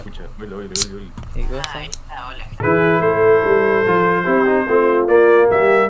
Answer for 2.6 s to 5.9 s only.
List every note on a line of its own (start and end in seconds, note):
2.60 3.00 E3
2.60 3.86 E4
2.60 3.01 G#4
2.60 3.01 B4
3.00 3.41 A3
3.00 4.24 A4
3.00 5.07 C5
3.44 3.85 G3
3.86 4.26 F3
3.86 4.25 F4
4.24 4.67 C4
4.24 4.45 E4
4.24 4.65 G4
4.46 4.66 D#4
4.67 5.08 A3
4.67 5.07 C4
4.67 5.48 F4
5.07 5.89 A#3
5.07 5.49 A#3
5.07 5.48 D5
5.48 5.89 G3
5.48 5.89 G4
5.48 5.89 E5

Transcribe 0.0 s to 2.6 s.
escucha. Oílo, oílo, oílo. ¿Qué cosa?